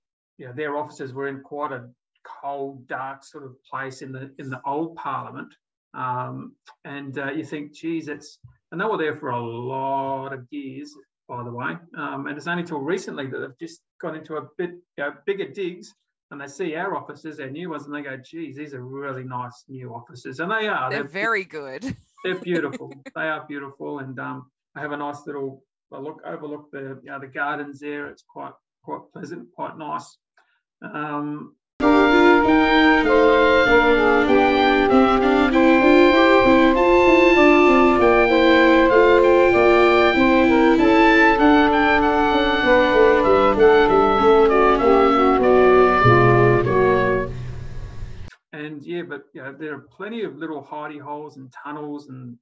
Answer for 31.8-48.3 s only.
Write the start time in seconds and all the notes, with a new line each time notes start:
31.80 D4 G4 A#4 F5
32.10 F4
32.42 D#4 G5
33.03 A3 C5 F5
33.65 A#3 D4 A#4
33.94 G#4
34.25 B3 G4 G5
34.89 C4 E5
35.20 D4 F5
35.51 E4 C5 G5
35.81 D4 F4
36.10 E4 G4
36.44 C4 E4
36.74 F4 A5
37.06 E4
37.35 D4 D5
37.67 C4
37.98 A#3 G5
38.29 E4 C5
38.89 A3 F4 F5
39.23 G5
39.52 A#3 D5
40.13 C4 E4 C5
40.46 A#4
40.78 C#4 A4 A5
41.37 D4 F#5
41.72 G5
42.01 F#5
42.31 C#4
42.63 B3 B4
42.92 A3
43.23 G3 E5
43.56 A3 A4 F#5
43.89 G3 E5
44.17 A3 C#4
44.48 F#4 D5
44.78 A#3 G4 E5
45.14 F#4
45.38 F#3 B3 D5
46.01 B2 G#3 F4
46.64 F#3 A#3 F#4 C#5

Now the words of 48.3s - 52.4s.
and yeah, but you know, there are plenty of little hidey holes and tunnels and